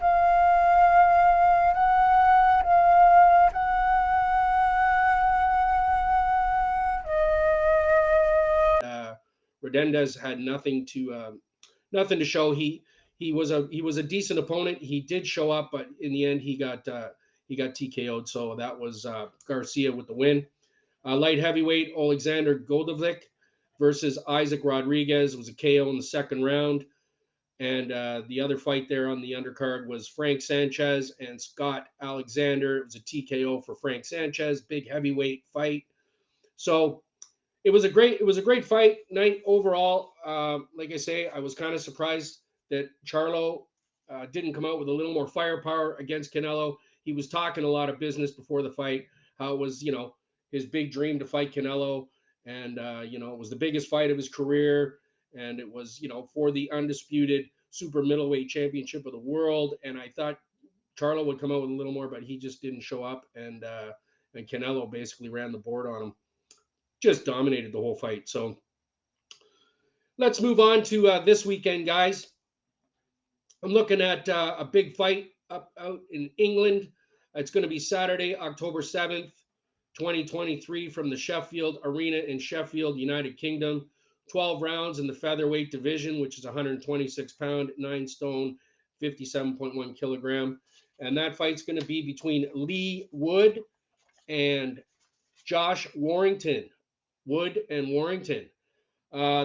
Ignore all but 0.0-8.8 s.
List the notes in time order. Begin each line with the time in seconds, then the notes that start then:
0.00 F5
1.74 F#5
2.62 F5
3.52 F#5
7.04 D#5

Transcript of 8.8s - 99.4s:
uh, Resendez had nothing to uh, nothing to show. He he was a he was a decent opponent. He did show up, but in the end, he got uh, he got TKO'd. So that was uh, Garcia with the win. Uh, light heavyweight Alexander Goldovlik versus Isaac Rodriguez was a KO in the second round. And uh, the other fight there on the undercard was Frank Sanchez and Scott Alexander. It was a TKO for Frank Sanchez, big heavyweight fight. So it was a great it was a great fight night overall. Uh, like I say, I was kind of surprised that Charlo uh, didn't come out with a little more firepower against Canelo. He was talking a lot of business before the fight, how it was you know his big dream to fight Canelo, and uh, you know it was the biggest fight of his career and it was you know for the undisputed super middleweight championship of the world. And I thought Charlo would come out with a little more, but he just didn't show up, and uh, and Canelo basically ran the board on him, just dominated the whole fight. So let's move on to uh, this weekend, guys. I'm looking at uh, a big fight up out in England. It's going to be Saturday, October 7th, 2023, from the Sheffield Arena in Sheffield, United Kingdom. 12 rounds in the featherweight division, which is 126 pound, nine stone, 57.1 kilogram. And that fight's going to be between Leigh Wood and Josh Warrington. Wood and Warrington. Uh,